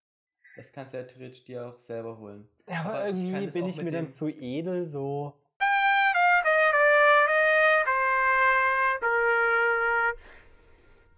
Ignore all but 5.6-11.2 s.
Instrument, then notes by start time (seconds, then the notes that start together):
trumpet
5.60 G5
6.14 F5
6.44 D#5
6.72 D5
7.27 D#5
7.86 C5
9.02 A#4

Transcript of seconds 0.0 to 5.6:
das kannst du ja theoretisch dir auch selber holen. Ja, aber, Aber ich irgendwie es bin ich mir dann zu edel, so